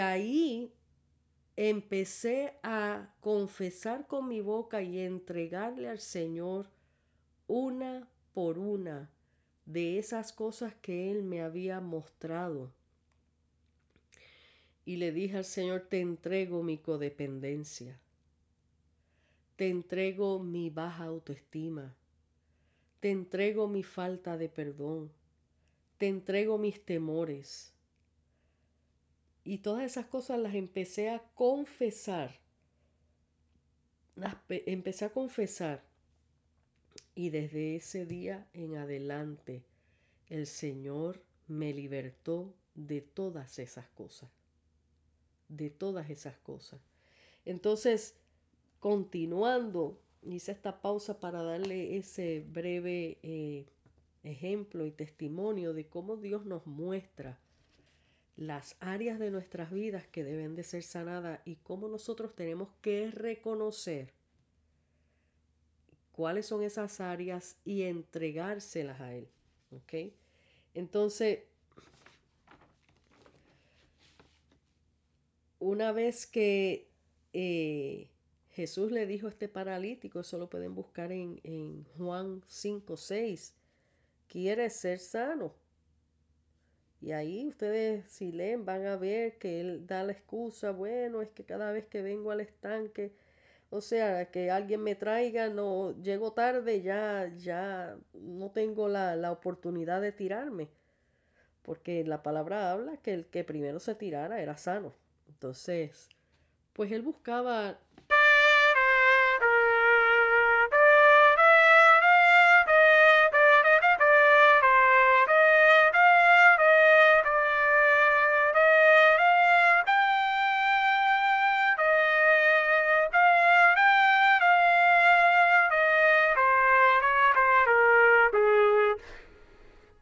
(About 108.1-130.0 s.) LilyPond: \new Staff \with { instrumentName = "trumpet" } { \time 4/4 \tempo 4 = 92 d''4 c''4 ais'2 | d''4 e''4 f''4 dis''4 | d''8 dis''16 f''16 d''4 c''4 dis''4 | f''4 dis''4 d''2 |
dis''4 f''4 g''2~ | g''4 dis''2 f''4 | g''4 f''2 dis''4 | c''4 cis''8 c''8 ais'4 gis'4 | }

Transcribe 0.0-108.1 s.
ahí empecé a confesar con mi boca y entregarle al Señor una por una de esas cosas que Él me había mostrado. Y le dije al Señor, te entrego mi codependencia. Te entrego mi baja autoestima. Te entrego mi falta de perdón. Te entrego mis temores. Y todas esas cosas las empecé a confesar. Las empecé a confesar. Y desde ese día en adelante el Señor me libertó de todas esas cosas. De todas esas cosas. Entonces, Continuando, hice esta pausa para darle ese breve eh, ejemplo y testimonio de cómo Dios nos muestra las áreas de nuestras vidas que deben de ser sanadas y cómo nosotros tenemos que reconocer cuáles son esas áreas y entregárselas a Él. ¿Ok? Entonces, una vez que eh, Jesús le dijo a este paralítico, eso lo pueden buscar en, en Juan 5, 6, ¿quieres ser sano? Y ahí ustedes si leen van a ver que él da la excusa, bueno, es que cada vez que vengo al estanque, o sea, que alguien me traiga, no, llego tarde, ya, ya no tengo la, la oportunidad de tirarme. porque la palabra habla que el que primero se tirara era sano. Entonces, pues él buscaba,